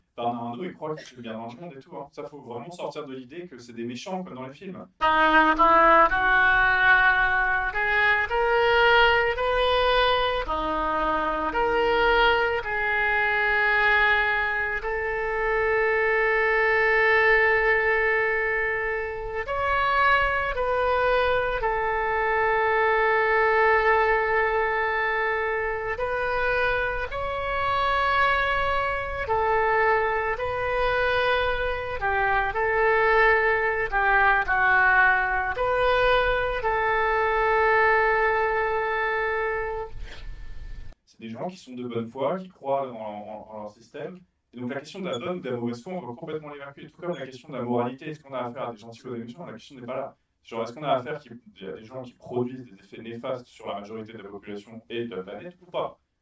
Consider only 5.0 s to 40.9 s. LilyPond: \new Staff \with { instrumentName = "oboe" } { \time 4/4 \tempo 4 = 55 dis'8 e'8 fis'4. gis'8 ais'4 | b'4 dis'4 ais'4 gis'4~ | gis'4 a'2.~ | a'4~ a'16 cis''4 b'4 a'8.~ |
a'2.~ a'16 b'8.~ | b'16 cis''2 a'4 b'8.~ | b'8. g'8 a'4~ a'16 g'8 fis'4 | b'4 a'2. | }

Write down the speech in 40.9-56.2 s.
C'est des gens qui sont de bonne foi, qui croient en, leur système. Et donc la question de la bonne de la mauvaise foi, on va complètement l'évacuer. Tout comme la question de la moralité, est-ce qu'on a affaire à des gentils ou des méchants La question n'est pas là. Genre, est-ce qu'on a affaire qu'il y a des gens qui produisent des effets néfastes sur la majorité de la population et de la planète ou pas?